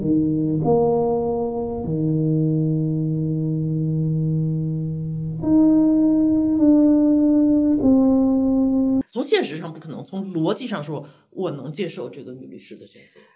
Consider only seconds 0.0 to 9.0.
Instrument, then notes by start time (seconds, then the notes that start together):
tuba
0.00 D#3
0.64 A#3
1.84 D#3
5.42 D#4
6.58 D4
7.82 C4